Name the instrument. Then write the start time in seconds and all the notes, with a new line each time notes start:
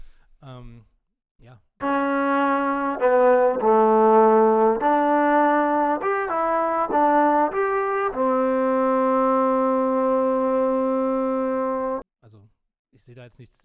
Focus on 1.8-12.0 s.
trombone
1.81 C#4
2.99 B3
3.60 A3
4.80 D4
6.02 G4
6.29 E4
6.91 D4
7.52 G4
8.12 C4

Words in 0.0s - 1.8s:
Ähm, ja,